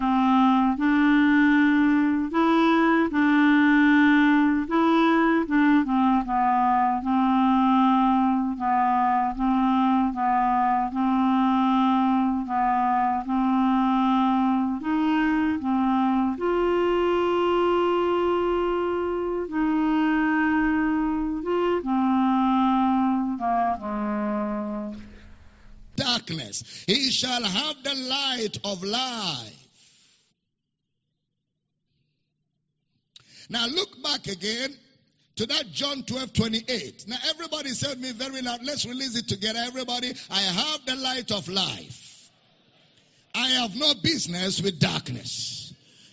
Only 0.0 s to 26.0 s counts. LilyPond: \new Staff \with { instrumentName = "clarinet" } { \time 4/4 \tempo 4 = 77 c'4 d'2 e'4 | d'2 e'4 d'8 c'8 | b4 c'2 b4 | c'4 b4 c'2 |
b4 c'2 dis'4 | c'4 f'2.~ | f'4 dis'2~ dis'8 f'8 | c'2 ais8 gis4. | }